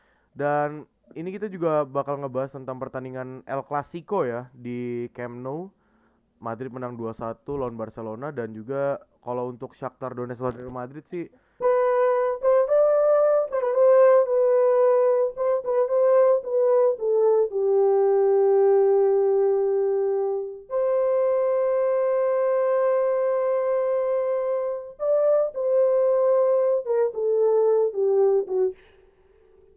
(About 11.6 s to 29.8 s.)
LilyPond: \new Staff \with { instrumentName = "horn" } { \time 4/4 \tempo 4 = 112 b'4. c''8 d''4. c''16 b'16 | c''4 b'2 c''8 b'8 | c''4 b'4 a'4 g'4~ | g'1~ |
g'4 c''2.~ | c''1~ | c''4 d''4 c''2~ | c''8 ais'8 a'4. g'4 fis'8 | }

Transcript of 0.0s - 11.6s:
Dan ini kita juga bakal ngebahas tentang pertandingan El Clasico ya di Camp Nou. Madrid menang 2-1 lawan Barcelona dan juga kalau untuk Shakhtar Donetsk lawan Madrid sih